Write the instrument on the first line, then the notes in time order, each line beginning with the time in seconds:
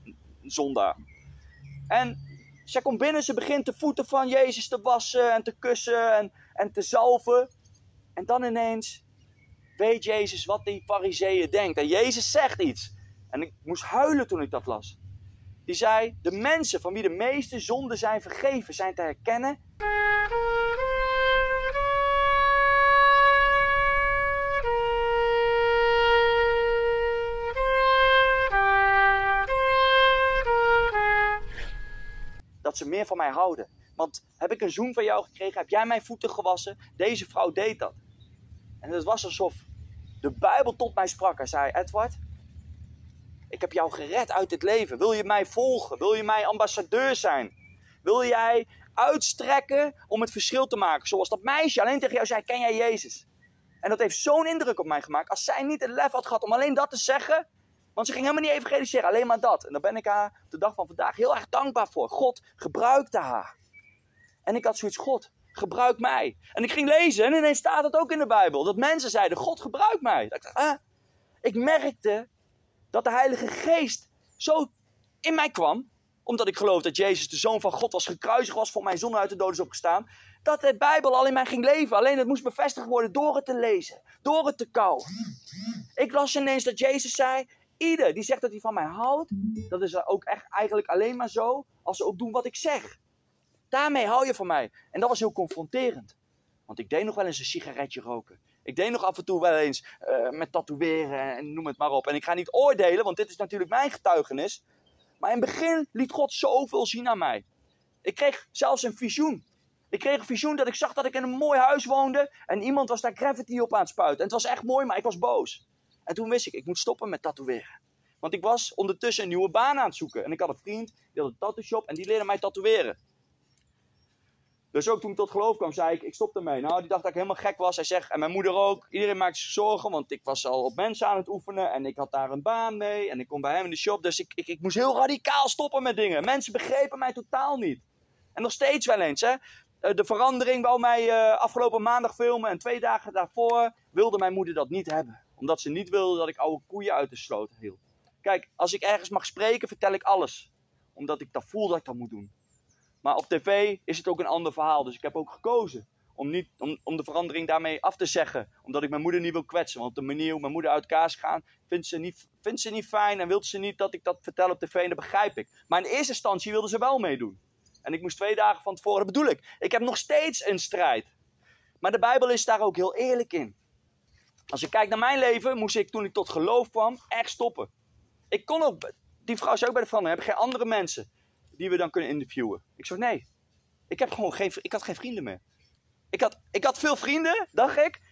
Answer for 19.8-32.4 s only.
oboe
19.80 G#4
20.30 A#4
20.77 C5
21.73 C#5
24.63 A#4
27.55 C5
28.50 G4
29.47 C5
30.45 A#4
30.92 G#4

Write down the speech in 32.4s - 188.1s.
dat ze meer van mij houden. Want heb ik een zoen van jou gekregen? Heb jij mijn voeten gewassen? Deze vrouw deed dat. En het was alsof de Bijbel tot mij sprak. Hij zei: Edward, ik heb jou gered uit dit leven. Wil je mij volgen? Wil je mijn ambassadeur zijn? Wil jij uitstrekken om het verschil te maken? Zoals dat meisje alleen tegen jou zei: Ken jij Jezus? En dat heeft zo'n indruk op mij gemaakt. Als zij niet het lef had gehad om alleen dat te zeggen. Want ze ging helemaal niet evangeliseren, alleen maar dat. En daar ben ik haar de dag van vandaag heel erg dankbaar voor. God gebruikte haar. En ik had zoiets, God, gebruik mij. En ik ging lezen en ineens staat het ook in de Bijbel. Dat mensen zeiden, God gebruik mij. Ik, dacht, ah. ik merkte dat de Heilige Geest zo in mij kwam. Omdat ik geloof dat Jezus de Zoon van God was, gekruisigd was, voor mijn zon uit de dood is opgestaan. Dat de Bijbel al in mij ging leven. Alleen het moest bevestigd worden door het te lezen. Door het te kauwen. Ik las ineens dat Jezus zei, ieder die zegt dat hij van mij houdt, dat is ook echt eigenlijk alleen maar zo als ze ook doen wat ik zeg. Daarmee hou je van mij. En dat was heel confronterend. Want ik deed nog wel eens een sigaretje roken. Ik deed nog af en toe wel eens uh, met tatoeëren en noem het maar op. En ik ga niet oordelen, want dit is natuurlijk mijn getuigenis. Maar in het begin liet God zoveel zien aan mij. Ik kreeg zelfs een visioen. Ik kreeg een visioen dat ik zag dat ik in een mooi huis woonde. En iemand was daar gravity op aan het spuiten. En het was echt mooi, maar ik was boos. En toen wist ik, ik moet stoppen met tatoeëren. Want ik was ondertussen een nieuwe baan aan het zoeken. En ik had een vriend, die had een tattoo shop en die leerde mij tatoeëren. Dus ook toen ik tot geloof kwam, zei ik, ik stop ermee. Nou, die dacht dat ik helemaal gek was. Hij zegt, en mijn moeder ook. Iedereen maakte zich zorgen, want ik was al op mensen aan het oefenen. En ik had daar een baan mee. En ik kon bij hem in de shop. Dus ik, ik, ik moest heel radicaal stoppen met dingen. Mensen begrepen mij totaal niet. En nog steeds wel eens, hè. Eh, de verandering wou mij uh, afgelopen maandag filmen. En twee dagen daarvoor wilde mijn moeder dat niet hebben. Omdat ze niet wilde dat ik oude koeien uit de sloot hield. Kijk, als ik ergens mag spreken, vertel ik alles. Omdat ik dat voel dat ik dat moet doen. Maar op tv is het ook een ander verhaal. Dus ik heb ook gekozen om, niet, om, de verandering daarmee af te zeggen. Omdat ik mijn moeder niet wil kwetsen. Want de manier hoe mijn moeder uit elkaar is gegaan, vindt ze, niet, vindt ze niet fijn. En wil ze niet dat ik dat vertel op tv. En dat begrijp ik. Maar in eerste instantie wilde ze wel meedoen. En ik moest twee dagen van tevoren, bedoel ik. Ik heb nog steeds een strijd. Maar de Bijbel is daar ook heel eerlijk in. Als ik kijk naar mijn leven, moest ik toen ik tot geloof kwam echt stoppen. Ik kon ook, die vrouw zei ook bij de verandering, heb geen andere mensen die we dan kunnen interviewen? Ik zei, nee. Ik, heb gewoon geen, ik had geen vrienden meer. Ik had, ik had veel vrienden, dacht ik.